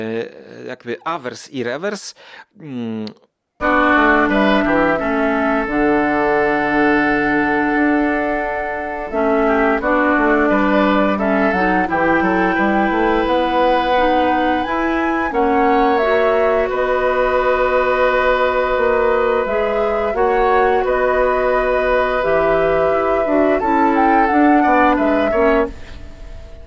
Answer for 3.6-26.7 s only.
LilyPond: <<
  \new Staff \with { instrumentName = "flute" } { \time 4/4 \tempo 4 = 87 d''4 e''2 fis''4~ | fis''1 | e''4 d''2 e''8 fis''8 | g''2 fis''2 |
gis''4 fis''4 e''4 dis''4~ | dis''2. e''4 | fis''4 dis''2 e''4~ | e''4 a''8 g''8 fis''4 e''4 | }
  \new Staff \with { instrumentName = "oboe" } { \time 4/4 fis'4 b'8 g'8 a'2~ | a'1~ | a'8 g'8 fis'4 b'4 a'4 | g'8 a'8 b'2.~ |
b'4 cis''2 b'4~ | b'1 | cis''4 b'2.~ | b'4 a'4. d''8 b'8 cis''8 | }
  \new Staff \with { instrumentName = "clarinet" } { \time 4/4 d'2 cis'4 d'4~ | d'1 | cis'4 d'2 cis'8 dis'8 | e'2. dis'4 |
e'4 cis'4 fis'2~ | fis'2. gis'4 | fis'2. g'4~ | g'8 fis'8 e'4 d'4. cis'8 | }
  \new Staff \with { instrumentName = "bassoon" } { \time 4/4 b8 a8 g8 e8 a4 d4~ | d2 d'2 | a4 b8 a8 g4. fis8 | e8 fis8 g8 a8 b2 |
e'4 ais2 b4~ | b2 ais4 gis4 | ais4 b2 e4 | e'8 d'8 cis'4 d'8 b8 gis8 ais8 | }
>>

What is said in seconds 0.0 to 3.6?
jakby awers i rewers mm,